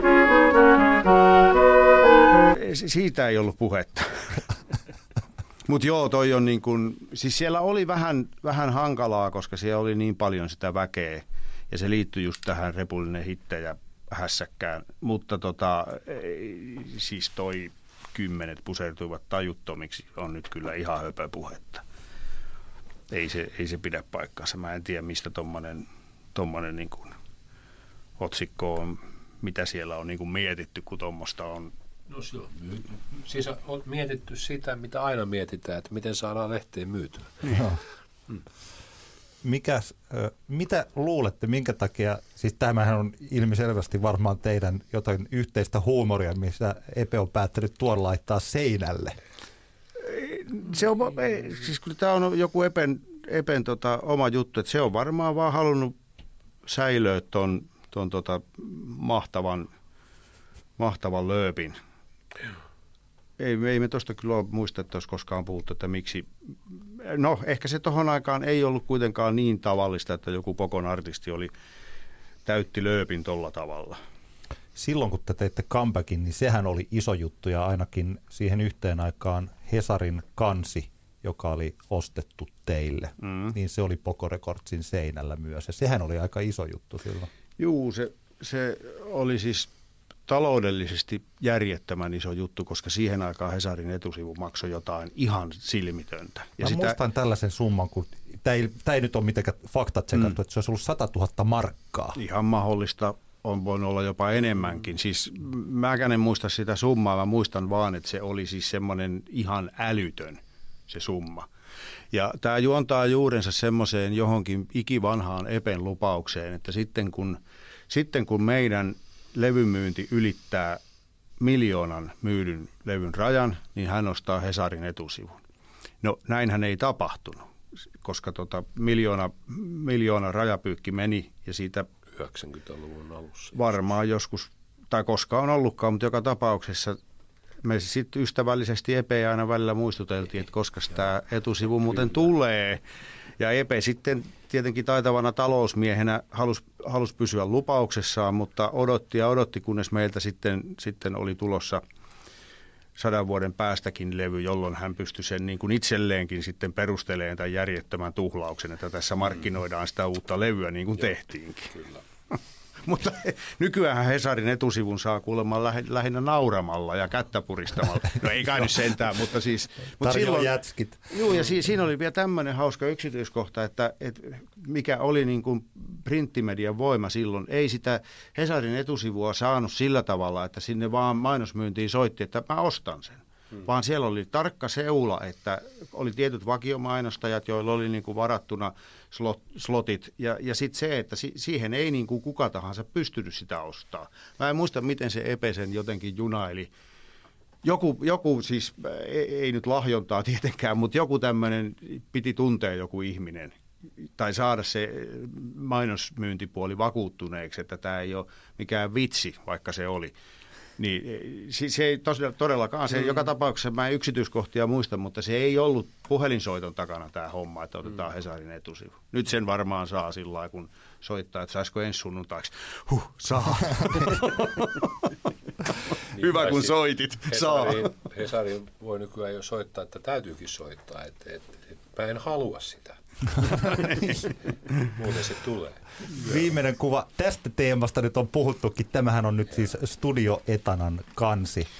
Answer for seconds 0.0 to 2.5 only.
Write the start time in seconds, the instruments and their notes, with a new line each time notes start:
0.00 bassoon C#4, clarinet F4, oboe G#4, flute C#5
0.27 bassoon B3, clarinet D#4
0.50 bassoon A#3, clarinet C#4, oboe F#4
0.76 bassoon G#3, oboe G#4
1.03 bassoon F#3, clarinet F#4, oboe A#4, flute F#5
1.51 bassoon B3, oboe B4, flute D#5
2.01 bassoon A#3, clarinet D#4, flute G#5
2.31 bassoon F3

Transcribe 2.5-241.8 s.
si- siitä ei ollut puhetta. Mutta joo, toi on niin kuin, siis siellä oli vähän, vähän hankalaa, koska siellä oli niin paljon sitä väkeä ja se liittyi just tähän repullinen hittejä hässäkkään. Mutta tota, siis toi kymmenet pusertuivat tajuttomiksi on nyt kyllä ihan höpöpuhetta. Ei se, ei se pidä paikkaansa. Mä en tiedä, mistä tommonen, tommonen niin otsikko on, mitä siellä on niin kuin mietitty, kun tuommoista on No se on myyty. Siis on mietitty sitä, mitä aina mietitään, että miten saadaan lehteen myytyä. Joo. Mikäs, mitä luulette, minkä takia, siis tämähän on ilmiselvästi varmaan teidän jotain yhteistä huumoria, missä Epe on päättänyt tuon laittaa seinälle. se on, ei, siis kun tämä on joku Epen, Epen tota, oma juttu, että se on varmaan vaan halunnut säilöä ton, ton tota, mahtavan, mahtavan lööpin. Ei, ei me tuosta kyllä ole muista, että olisi koskaan puhuttu, että miksi. No, ehkä se tohon aikaan ei ollut kuitenkaan niin tavallista, että joku Pokon artisti oli täytti lööpin tolla tavalla. Silloin kun te teitte comebackin, niin sehän oli iso juttu ja ainakin siihen yhteen aikaan Hesarin kansi, joka oli ostettu teille, Mm. niin se oli Poco Recordsin seinällä myös ja sehän oli aika iso juttu silloin. Juu, se, se oli siis taloudellisesti järjettömän iso juttu, koska siihen aikaan Hesarin etusivu maksoi jotain ihan silmitöntä. Ja Mä muistan tällaisen summan, kun tämä ei, tää ei nyt ole mitenkään faktat tsekattu, mm. että se olisi ollut 100 000 markkaa. Ihan mahdollista on voinut olla jopa enemmänkin. Siis mäkään en muista sitä summaa, mä muistan vaan, että se oli siis semmoinen ihan älytön se summa. Ja tämä juontaa juurensa semmoiseen johonkin ikivanhaan Epen lupaukseen, että sitten kun, sitten kun meidän levymyynti ylittää miljoonan myydyn levyn rajan, niin hän ostaa Hesarin etusivun. No näinhän ei tapahtunut, koska tota, miljoona, miljoona rajapyykki meni ja siitä 90-luvun alussa. varmaan joskus, tai koska on ollutkaan, mutta joka tapauksessa me sitten ystävällisesti Epe aina välillä muistuteltiin, että koska tämä etusivu muuten tulee. Ja Epe sitten tietenkin taitavana talousmiehenä halusi, halusi pysyä lupauksessaan, mutta odotti ja odotti, kunnes meiltä sitten, sitten oli tulossa sadan vuoden päästäkin levy, jolloin hän pystyi sen niin kuin itselleenkin sitten perusteleen tämän järjettömän tuhlauksen, että tässä markkinoidaan sitä uutta levyä niin kuin tehtiinkin. Kyllä. Mutta nykyään Hesarin etusivun saa kuulemma lähi- lähinnä nauramalla ja kättä puristamalla. No ei kai nyt sentään, mutta siis... Mutta Tarjoaa jätskit. Joo, ja si- siinä oli vielä tämmöinen hauska yksityiskohta, että, että mikä oli niin kuin printtimedian voima silloin. Ei sitä Hesarin etusivua saanut sillä tavalla, että sinne vaan mainosmyyntiin soitti, että mä ostan sen. hmm. vaan siellä oli tarkka seula, että oli tietyt vakiomainostajat, joilla oli niin kuin varattuna slot, slotit, ja, ja sitten se, että si, siihen ei niin kuin kuka tahansa pystynyt sitä ostaa. Mä en muista, miten se Epesen jotenkin junaili, joku, joku siis, ei, ei nyt lahjontaa tietenkään, mutta joku tämmöinen piti tuntea joku ihminen, tai saada se mainosmyyntipuoli vakuuttuneeksi, että tämä ei ole mikään vitsi, vaikka se oli. Niin se ei todellakaan, se mm. joka tapauksessa mä en yksityiskohtia muista, mutta se ei ollut puhelinsoiton takana tämä homma, että otetaan mm. Hesarin etusivu. Nyt sen varmaan saa sillä lailla, kun soittaa, että saisiko ensi sunnuntaiksi. Huh, saa. Hyvä, kun soitit. Hesariin, Hesariin voi nykyään jo soittaa, että täytyykin soittaa, että, että, että mä en halua sitä. Muuten se tulee. Viimeinen kuva tästä teemasta nyt on puhuttukin. Tämähän on nyt siis Studio Etanan kansi.